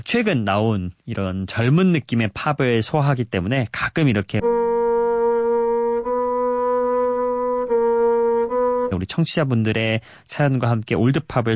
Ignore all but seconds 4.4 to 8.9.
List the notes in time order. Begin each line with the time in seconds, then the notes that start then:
4.40 A#3
6.02 B3
7.68 A#3
8.47 B3